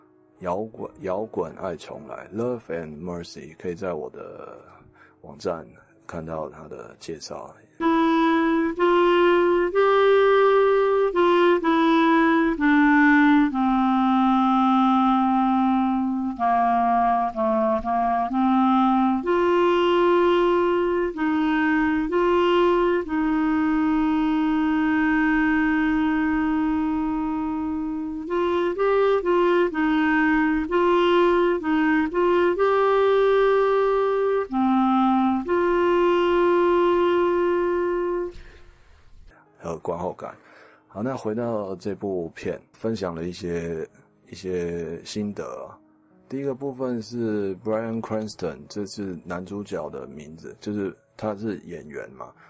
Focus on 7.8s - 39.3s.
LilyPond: \new Staff \with { instrumentName = "clarinet" } { \time 4/4 \tempo 4 = 63 e'4 f'4 g'4. f'8 | e'4 d'4 c'2~ | c'4 ais4 a8 ais8 c'4 | f'2 dis'4 f'4 |
dis'1~ | dis'4. f'8 g'8 f'8 dis'4 | f'4 dis'8 f'8 g'2 | c'4 f'2. | }